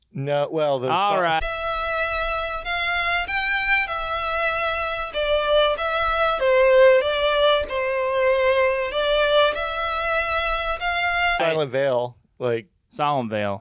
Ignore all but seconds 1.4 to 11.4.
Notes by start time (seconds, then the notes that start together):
1.41 E5
2.64 F5
3.27 G5
3.87 E5
5.13 D5
5.77 E5
6.39 C5
7.01 D5
7.68 C5
8.91 D5
9.54 E5
10.80 F5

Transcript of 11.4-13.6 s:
Silent Veil, like Solemn Veil.